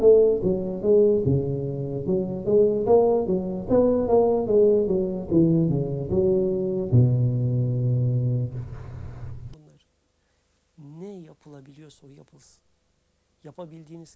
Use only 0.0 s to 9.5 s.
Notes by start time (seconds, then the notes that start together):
0.00 A3
0.42 F#3
0.82 G#3
1.25 C#3
2.06 F#3
2.45 G#3
2.86 A#3
3.26 F#3
3.69 B3
4.07 A#3
4.47 G#3
4.87 F#3
5.30 E3
5.69 C#3
6.10 F#3
6.91 B2